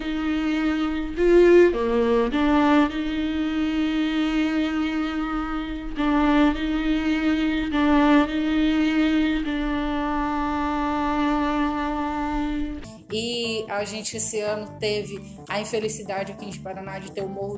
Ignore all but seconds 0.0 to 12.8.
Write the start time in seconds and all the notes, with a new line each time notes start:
0.00 D#4
1.17 F4
1.73 A#3
2.32 D4
2.89 D#4
5.97 D4
6.54 D#4
7.71 D4
8.27 D#4
9.44 D4